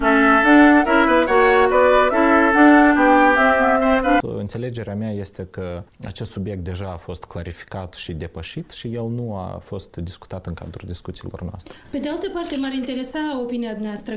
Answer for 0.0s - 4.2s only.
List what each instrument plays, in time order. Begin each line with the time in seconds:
0.00 bassoon A3, clarinet C#4, oboe A4, flute E5
0.42 bassoon D4, clarinet D4, flute F#5
0.85 bassoon C#4, clarinet E4, oboe A#4, flute E5
1.06 bassoon B3, oboe B4
1.26 bassoon A#3, clarinet F#4, oboe C#5, flute F#5
1.69 bassoon B3, oboe B4, flute D5
2.10 bassoon C#4, clarinet E4, oboe A4, flute E5
2.53 clarinet D4, bassoon D4, flute F#5
2.94 bassoon B3, oboe G4, flute G5
3.36 bassoon C4, clarinet C4, flute E5
3.58 clarinet B3
3.80 clarinet C4, oboe C5
4.03 clarinet D4, oboe B4, flute F5